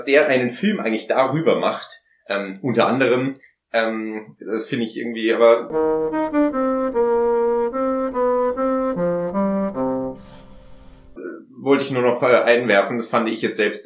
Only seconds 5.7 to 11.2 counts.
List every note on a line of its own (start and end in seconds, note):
5.70 6.10 D#3
6.10 6.30 D#4
6.31 6.51 D4
6.51 6.92 C4
6.93 7.71 A#3
7.71 8.11 C4
8.12 8.52 B3
8.55 8.95 C4
8.95 9.31 F3
9.31 9.72 G3
9.72 10.13 C3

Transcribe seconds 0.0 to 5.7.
der einen Film eigentlich darüber macht. Ähm, unter anderem Ähm, das finde ich irgendwie, aber